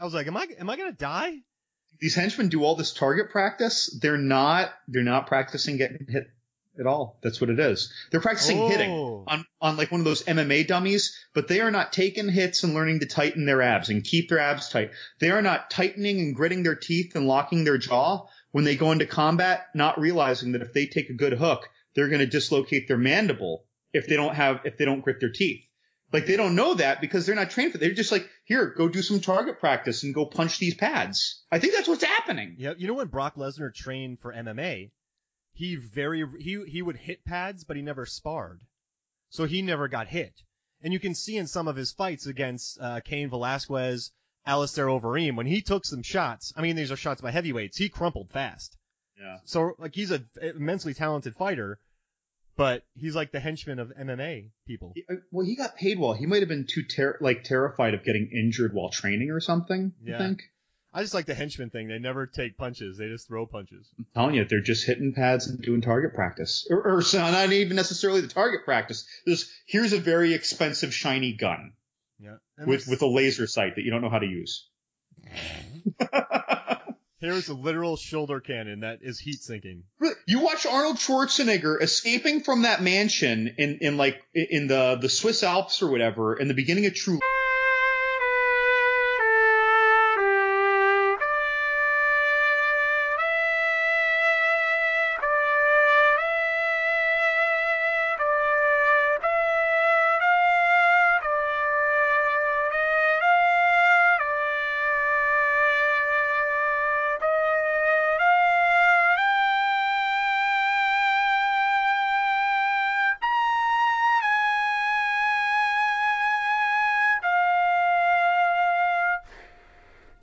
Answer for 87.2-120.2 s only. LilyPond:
\new Staff \with { instrumentName = "trumpet" } { \time 4/4 \tempo 4 = 60 c''4 b'4 a'4 g'4 | d''2 e''2 | d''4 e''2 d''4 | e''4 f''4 d''4. dis''8 |
f''4 d''2. | dis''4 f''4 g''2~ | g''2 ais''4 gis''4~ | gis''2 f''2 | }